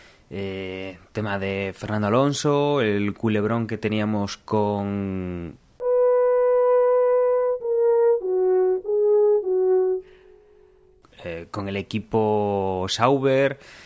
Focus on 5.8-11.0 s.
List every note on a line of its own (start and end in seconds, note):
5.80 7.60 B4
7.61 8.20 A#4
8.20 8.80 F#4
8.84 9.42 G#4
9.42 10.02 F#4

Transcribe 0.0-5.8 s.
Eh, tema de Fernando Alonso, el culebrón que teníamos con,